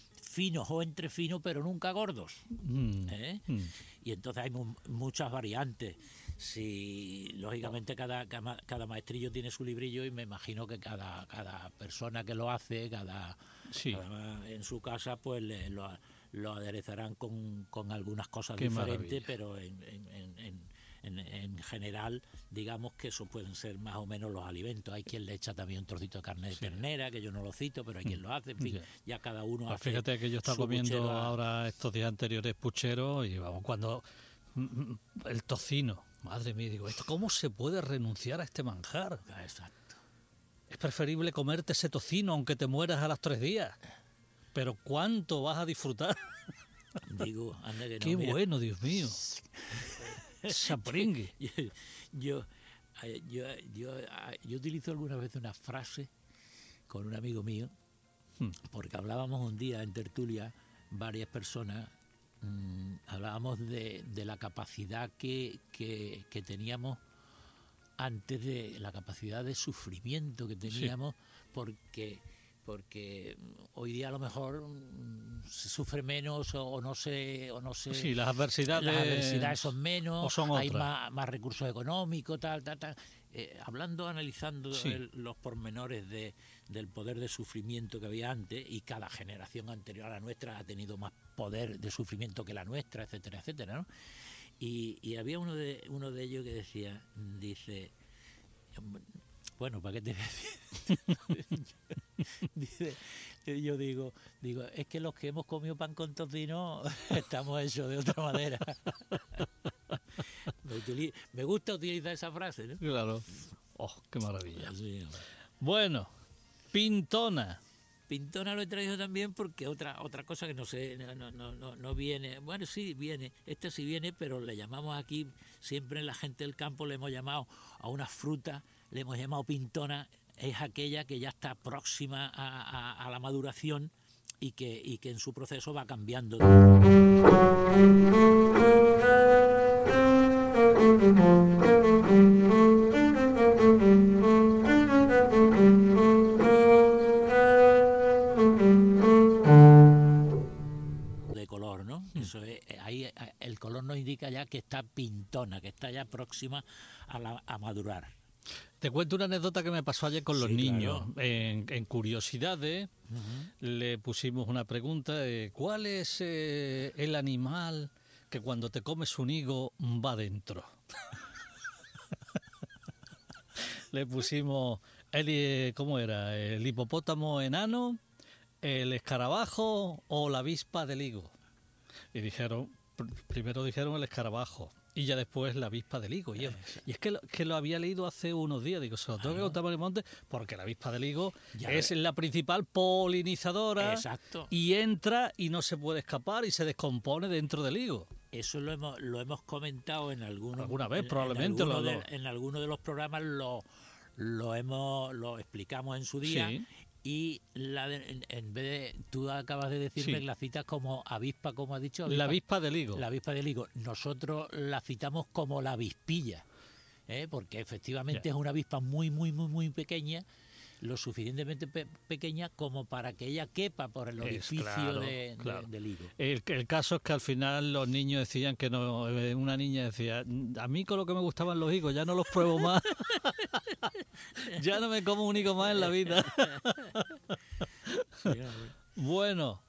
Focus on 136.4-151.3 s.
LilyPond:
\new Staff \with { instrumentName = "double bass" } { \time 4/4 \tempo 4 = 138 g,4 g4 fis4 g4 | a4 ais4 b2 | c'4. ais8 a8 g8 f4 | ais8 a8 g4 a4 d'8 c'8 |
ais8 a8 g4 a4 d'8 cis'8 | b8 a8 g4 a4 ais4~ | ais4 b2~ b8 a8 | g4 a4 d2 | }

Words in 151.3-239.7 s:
de color, ¿no? Eso es, ahí eh, el color nos indica ya que está pintona, que está ya próxima a, la- a madurar. Te cuento una anécdota que me pasó ayer con los Sí, niños. claro. En, en Curiosidades le pusimos una pregunta de ¿cuál es eh, el animal que cuando te comes un higo va dentro? le pusimos el, eh, ¿cómo era? El hipopótamo enano, el escarabajo o la avispa del higo. Y dijeron, pr- primero dijeron el escarabajo y ya después la avispa del higo. Y, es- y es que lo, que lo había leído hace unos días, digo, se lo tengo que contar a Monte porque la avispa del higo Ya es la principal polinizadora Exacto. y entra y no se puede escapar y se descompone dentro del higo. Eso lo hemos, lo hemos comentado en algunos Alguna vez, en- en probablemente, alguno lo- de, lo- en alguno de los programas lo, lo hemos lo explicamos en su día Sí. Y la de- en, en vez de tú acabas de decirme Sí. la citas como avispa como has dicho La avispa del higo. la avispa del higo nosotros la citamos como la avispilla ¿eh? porque efectivamente es una avispa muy muy muy muy pequeña lo suficientemente pe- pequeña como para que ella quepa por el orificio claro, de- del higo El, el caso es que al final los niños decían que no, eh, una niña decía, a mí con lo que me gustaban los higos, ya no los pruebo más. ya no me como un higo más en la vida. Bueno,